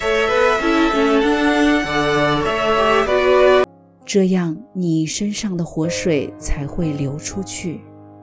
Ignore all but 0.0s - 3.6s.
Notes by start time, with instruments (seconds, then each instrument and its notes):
0.00 cello A3, viola A4, violin C#5 E5
0.28 cello B3, violin B4
0.60 cello C#4, viola E4, violin A4
0.92 cello A3, viola C#4
1.21 cello D4, viola D4, violin F#5
1.84 cello D3, viola A4, violin D5
2.43 cello A3, violin C#5 E5
2.77 viola G4
3.05 cello B3, viola F#4, violin B4 D5